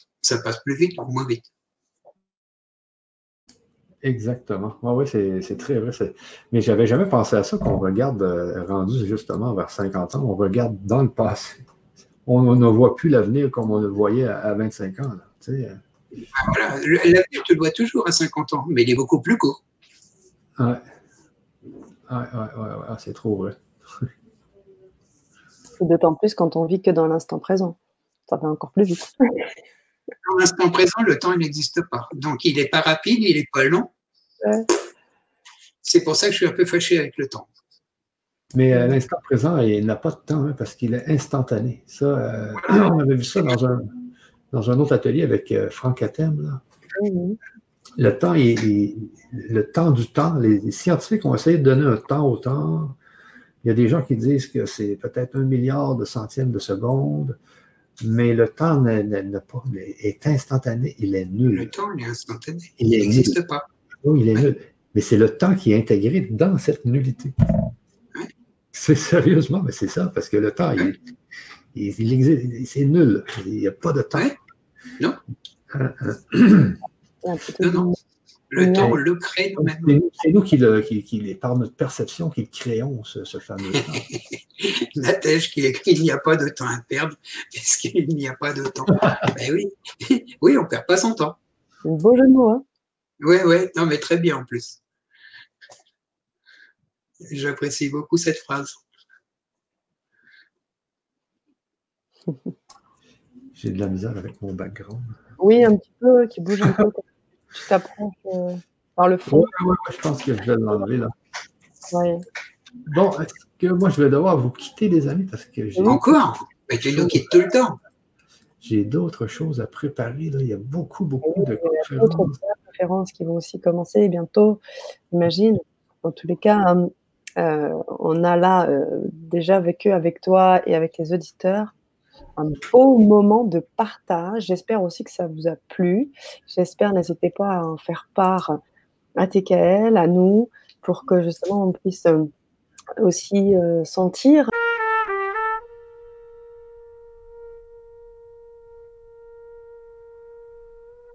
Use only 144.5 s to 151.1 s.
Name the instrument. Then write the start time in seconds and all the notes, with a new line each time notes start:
trumpet
144.52 A#4
144.78 A4
145.07 G4
145.33 A4
145.60 A#4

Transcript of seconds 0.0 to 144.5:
ça passe plus vite ou moins vite. Exactement. oui, c'est très vrai. Mais j'avais jamais pensé à ça qu'on regarde, rendu justement vers 50 ans, on regarde dans le passé. On, ne voit plus l'avenir comme on le voyait à, 25 ans. Ah, l'avenir, tu le vois toujours à 50 ans, mais il est beaucoup plus court. Ouais, ouais, ouais, c'est trop vrai. d'autant plus quand on vit que dans l'instant présent. Ça va encore plus vite. Dans l'instant présent, le temps, il n'existe pas. Donc, il n'est pas rapide, il n'est pas long. C'est pour ça que je suis un peu fâché avec le temps. Mais euh, l'instant présent, il n'a pas de temps hein, parce qu'il est instantané. Ça, euh, on avait vu ça dans un, dans un autre atelier avec euh, Franck Atem. Là. Mhm. Le temps, est, est- le temps du temps, les, scientifiques ont essayé de donner un temps au temps. Il y a des gens qui disent que c'est peut-être un milliard de centièmes de seconde, mais le temps est instantané, il est nul. Le temps, est instantané. Il n'existe pas. Oui, il est nul. Mais c'est le temps qui est intégré dans cette nullité. C'est sérieusement, mais c'est ça, parce que le temps, il, il- il existe, c'est nul. Il n'y a pas de temps. Non. Hein, hein. Non, non. Le Ouais. temps, on le crée nous-mêmes. nous, c'est nous qui, le, qui, qui les- par notre perception, qui le créons, ce, ce fameux temps. Natège qui écrit Il n'y a pas de temps à perdre, puisqu'il n'y a pas de temps. ben oui. oui, on ne perd pas son temps. un beau jeu de mots, hein. Oui, oui, non, mais très bien en plus. J'apprécie beaucoup cette phrase. J'ai de la misère avec mon background. Oui, un petit peu, qui bouge un peu. tu t'approches euh, par le fond. ouais, ouais, je pense que je vais l'enlever là. Ouais. Bon, est-ce que moi je vais devoir vous quitter, les amis, parce que j'ai Encore? Mais tu nous quittes tout le temps. j'ai d'autres choses à préparer. Là. Il y a beaucoup, beaucoup de Il y a d'autres conférences. conférences qui vont aussi commencer bientôt, j'imagine. En tous les cas, euh, on a là euh, déjà vécu avec toi et avec les auditeurs un beau moment de partage. J'espère aussi que ça vous a plu. J'espère, n'hésitez pas à en faire part à TKL, à nous, pour que justement on puisse euh, aussi euh, sentir